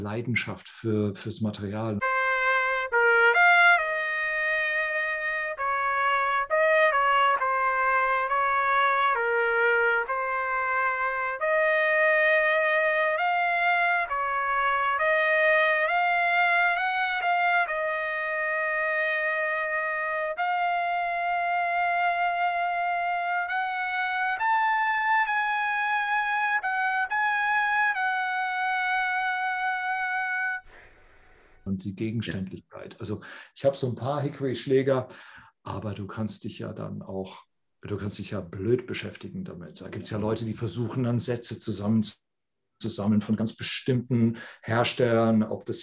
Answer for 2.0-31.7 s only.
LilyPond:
\new Staff \with { instrumentName = "trumpet" } { \time 4/4 \tempo 4 = 67 c''4 ais'8 f''8 dis''2 | cis''4 dis''8 cis''8 c''4 cis''4 | ais'4 c''4. dis''4.~ | dis''8 f''4 cis''4 dis''4 f''8~ |
f''8 fis''8 f''8 dis''2~ dis''8~ | dis''8 f''2.~ f''8 | fis''4 a''4 gis''4. fis''8 | gis''4 fis''2. | }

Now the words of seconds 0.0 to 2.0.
Leidenschaft für, fürs Material